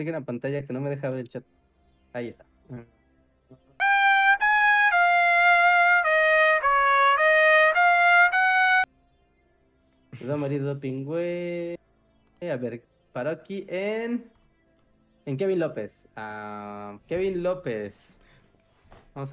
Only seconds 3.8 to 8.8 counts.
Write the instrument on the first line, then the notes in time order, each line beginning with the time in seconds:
trumpet
3.80 G5
4.39 G#5
4.91 F5
6.04 D#5
6.62 C#5
7.17 D#5
7.74 F5
8.31 F#5